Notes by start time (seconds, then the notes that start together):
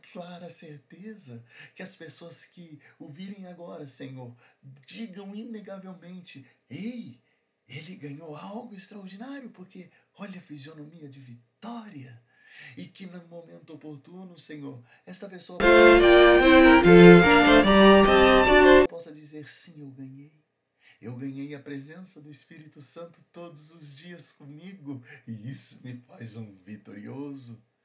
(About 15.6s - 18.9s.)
15.60 A3 F4 C5 F5
15.99 A#3 D5 G5
16.39 C4 E4 C5
16.63 A#4
16.81 F3 F4 A4 F5
17.22 A#3 D4 A#4
17.46 A3 C5
17.63 G3 G4 D5 A#5
18.04 C4 D#5 A5
18.45 D4 F#4 D5
18.63 C5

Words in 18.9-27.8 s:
possa dizer: sim, eu ganhei. Eu ganhei a presença do Espírito Santo todos os dias comigo, e isso me faz um vitorioso.